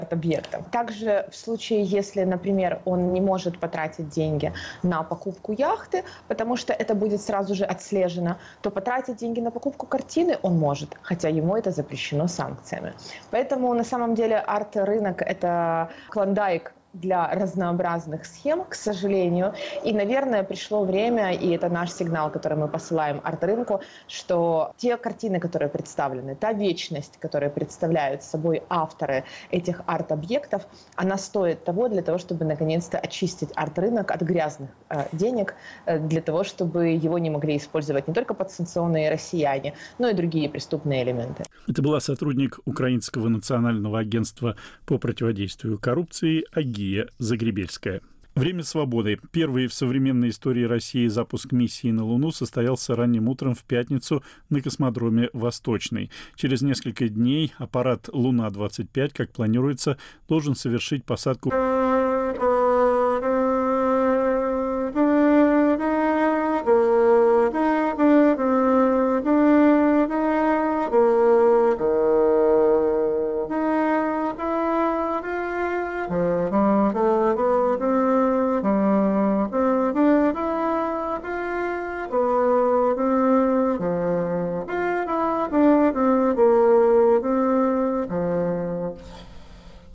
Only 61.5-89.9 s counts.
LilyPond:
\new Staff \with { instrumentName = "bassoon" } { \time 4/4 \tempo 4 = 70 c'4 b4 c'2 | d'4 dis'4 ais4 dis'8 d'8 | c'4 d'4 dis'4 ais4 | dis2 dis'4 e'4 |
f'4 f8 g8 a8 b8 c'4 | g4 c'8 d'8 e'4 f'4 | b4 c'4 f4 f'8 e'8 | d'8 c'8 ais4 c'4 f4 | }